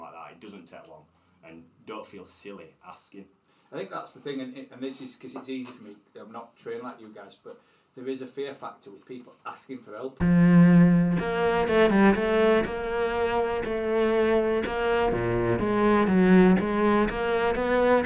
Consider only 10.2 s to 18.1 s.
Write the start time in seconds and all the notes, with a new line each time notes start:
10.20 F3
11.19 A#3
11.68 A3
11.90 G3
12.15 A3
12.64 A#3
13.64 A3
14.66 A#3
15.12 A#2
15.59 G#3
16.07 F#3
16.59 G#3
17.09 A#3
17.55 B3